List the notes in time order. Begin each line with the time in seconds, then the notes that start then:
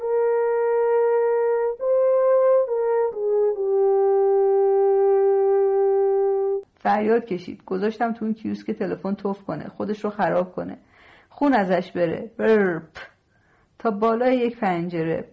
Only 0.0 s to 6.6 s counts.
0.00 A#4
1.79 C5
2.67 A#4
3.12 G#4
3.55 G4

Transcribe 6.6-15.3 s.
فریاد کشید. گذاشتم تو اون کیوسک تلفن توف کنه. خودش رو خراب کنه. خون ازش بره. برپ. تا بالای یک پنجره.